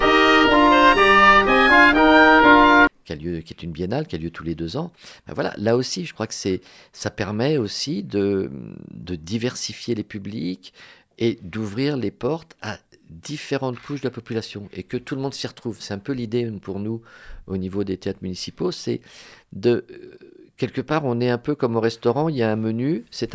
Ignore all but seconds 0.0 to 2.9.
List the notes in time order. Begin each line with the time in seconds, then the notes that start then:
0.00 D#4 G4 A#4 D#5
0.46 D4 F4 A#5
0.70 C5
0.94 G3 G4 D5
1.45 C4 D#5 G#5
1.68 D4 F4 F5
1.92 D#4 A#4 G5
2.42 D4 F4 F5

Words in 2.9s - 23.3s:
qui a lieu, qui est une biennale, qui a lieu tous les deux ans. Ben voilà, là aussi, je crois que c'est, ça permet aussi de, de diversifier les publics et d'ouvrir les portes à différentes couches de la population et que tout le monde s'y retrouve. C'est un peu l'idée pour nous au niveau des théâtres municipaux, c'est de quelque part, on est un peu comme au restaurant, il y a un menu, c'est